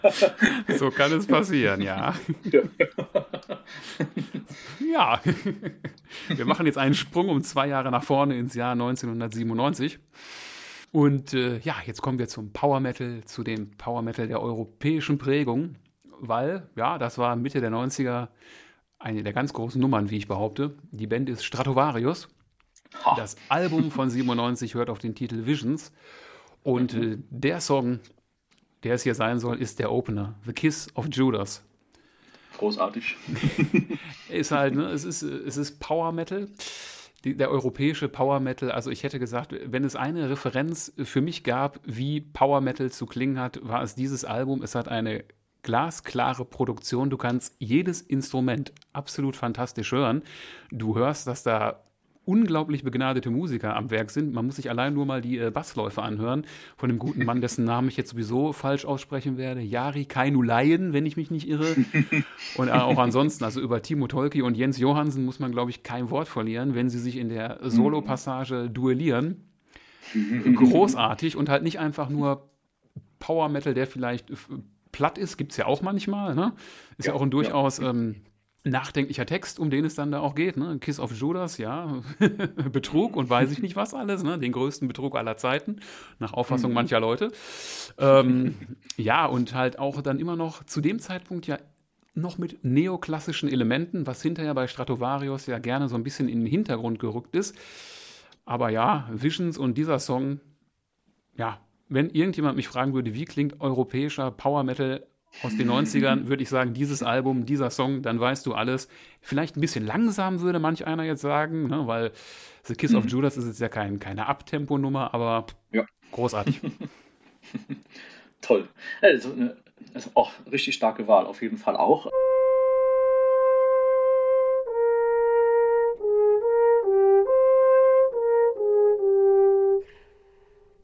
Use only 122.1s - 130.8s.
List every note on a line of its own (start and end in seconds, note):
122.10 124.66 C5
124.66 125.95 A#4
125.99 126.41 G#4
126.41 126.83 A#4
126.83 127.25 G4
127.25 128.11 C5
128.12 128.55 A#4
128.56 128.98 G#4
128.98 129.83 G4